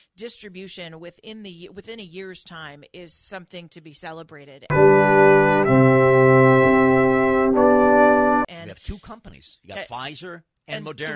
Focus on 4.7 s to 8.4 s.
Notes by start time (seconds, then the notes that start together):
4.70 G3 D4 G4 B4
5.64 C3 C4 E5
6.63 C4
7.52 B3 D4 D5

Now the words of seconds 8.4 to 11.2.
And we have two companies. You got uh, Pfizer and, and Moderna.